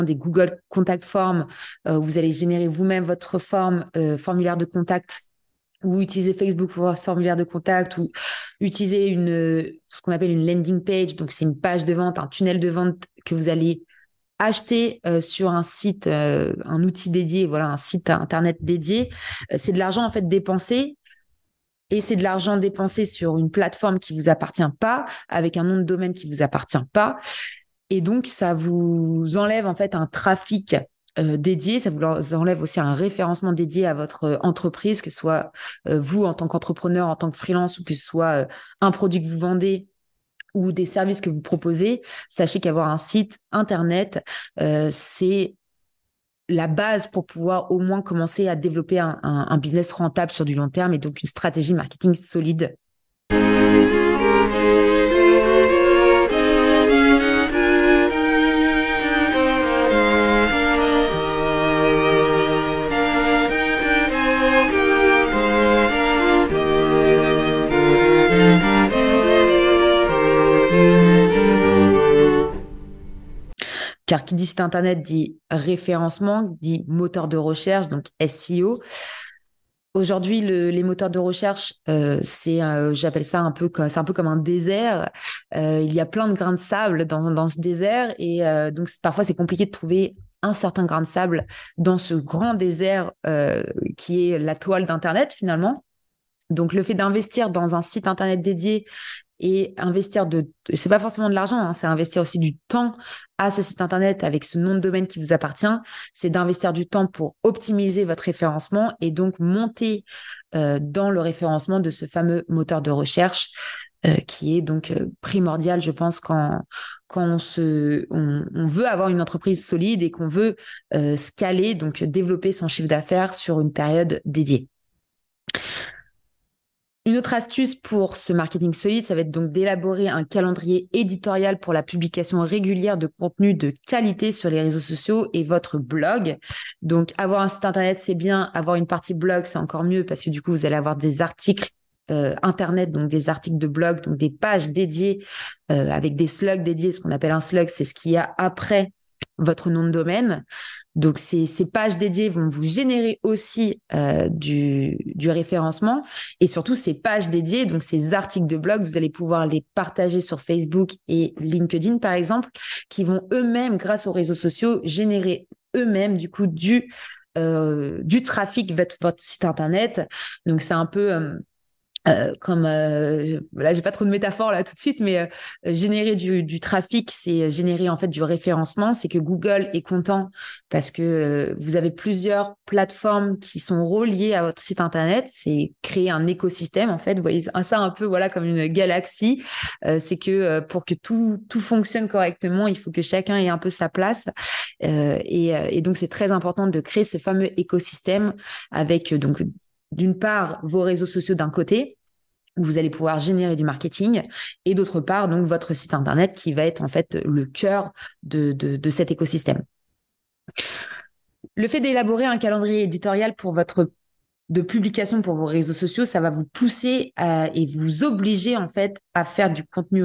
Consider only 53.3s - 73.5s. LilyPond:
<<
  \new Staff \with { instrumentName = "violin" } { \time 4/4 \tempo 4 = 100 gis'4. ais'8 c''2 | cis''4 dis''4 f''8 fis''8 gis''4 | g''2. f''4~ | f''8 dis''2.~ dis''8 |
f''4 g''4 gis''4 g''4 | f''2 dis''2 | f''2 dis''4 d''4 | c''2 ais'4 a'4 | }
  \new Staff \with { instrumentName = "violin" } { \time 4/4 dis'4 f'8 g'8 gis'4 c''4~ | c''8 ais'8 gis'2 ais'4~ | ais'2 c''2 | ais'1~ |
ais'2 c''4 g'4 | c''4 ais'8 f'8 g'2 | ais'4 a'8 ais'8 c''4. ais'8~ | ais'4 a'4. g'4 fis'8 | }
  \new Staff \with { instrumentName = "viola" } { \time 4/4 c'4 cis'4 dis'4 f'8 fis'8 | f'4 dis'4 cis'8 dis'8 f'4 | dis'1 | d'4 g'2. |
d'4 dis'2.~ | dis'4 d'4 ais2 | f'4 dis'8 d'8 c'8 f'4. | g'4 f'8 dis'8 d'2 | }
  \new Staff \with { instrumentName = "cello" } { \time 4/4 gis,4 gis2 a4 | ais4 c'4 cis'4 d'4 | dis'4. d'8 c'8 ais8 gis4 | ais4 dis2. |
ais4 dis'8 d'8 c'4 ais4 | gis4 ais4 dis2 | d8 dis8 f8 g8 a4 ais4 | dis4 f4 g8 g,8 d4 | }
>>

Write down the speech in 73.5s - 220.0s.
Car qui dit site internet dit référencement, dit moteur de recherche, donc SEO. Aujourd'hui, les moteurs de recherche, euh, c'est, euh, j'appelle ça un peu, c'est un peu comme un désert. Euh, il y a plein de grains de sable dans, dans ce désert et donc parfois c'est compliqué de trouver un certain grain de sable dans ce grand désert qui est la toile d'internet finalement. Donc le fait d'investir dans un site internet dédié et investir de, c'est pas forcément de l'argent, hein, c'est investir aussi du temps à ce site internet avec ce nom de domaine qui vous appartient. C'est d'investir du temps pour optimiser votre référencement et donc monter euh, dans le référencement de ce fameux moteur de recherche euh, qui est donc euh, primordial, je pense, quand quand on se on, on veut avoir une entreprise solide et qu'on veut scaler, donc développer son chiffre d'affaires sur une période dédiée. Une autre astuce pour ce marketing solide, ça va être donc d'élaborer un calendrier éditorial pour la publication régulière de contenu de qualité sur les réseaux sociaux et votre blog. Donc, avoir un site internet, c'est bien. Avoir une partie blog, c'est encore mieux parce que du coup, vous allez avoir des articles euh, internet, donc des articles de blog, donc des pages dédiées euh, avec des slugs dédiés. Ce qu'on appelle un slug, c'est ce qu'il y a après votre nom de domaine. Donc ces, pages dédiées vont vous générer aussi euh, du, référencement et surtout ces pages dédiées, donc ces articles de blog, vous allez pouvoir les partager sur Facebook et LinkedIn par exemple, qui vont eux-mêmes, grâce aux réseaux sociaux, générer eux-mêmes du coup du euh, trafic vers votre site internet. Donc c'est un peu euh, euh, comme euh, là j'ai pas trop de métaphores là tout de suite mais euh, générer du, du trafic c'est générer en fait du référencement. C'est que Google est content parce que euh, vous avez plusieurs plateformes qui sont reliées à votre site internet. C'est créer un écosystème en fait. Vous voyez ça un peu voilà comme une galaxie. C'est que pour que tout tout fonctionne correctement il faut que chacun ait un peu sa place. Et, et donc c'est très important de créer ce fameux écosystème avec donc d'une part vos réseaux sociaux d'un côté où vous allez pouvoir générer du marketing et d'autre part donc votre site internet qui va être en fait le cœur de, de, cet écosystème. Le fait d'élaborer un calendrier éditorial pour votre de publication pour vos réseaux sociaux, ça va vous pousser et vous obliger en fait à faire du contenu